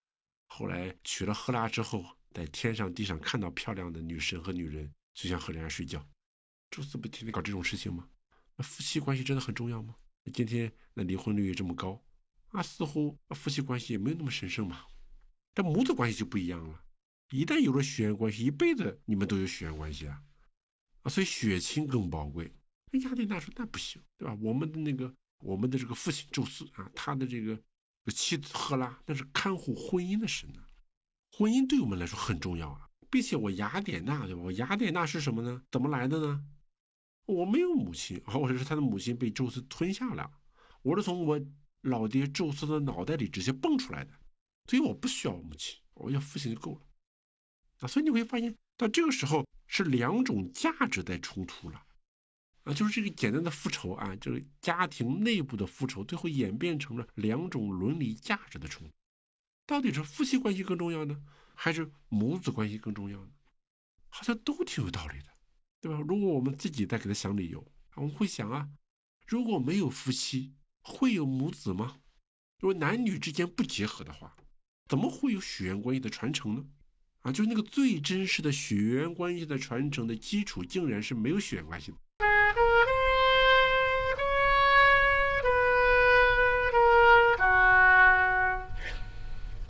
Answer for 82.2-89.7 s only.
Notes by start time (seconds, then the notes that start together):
82.20 G#4
82.56 A#4
82.86 C5
84.17 C#5
85.43 B4
86.72 A#4
87.38 F#4